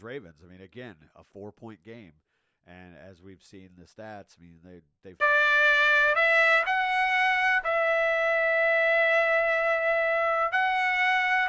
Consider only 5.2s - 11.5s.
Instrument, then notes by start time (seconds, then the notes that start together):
trumpet
5.20 D5
6.15 E5
6.66 F#5
7.63 E5
10.51 F#5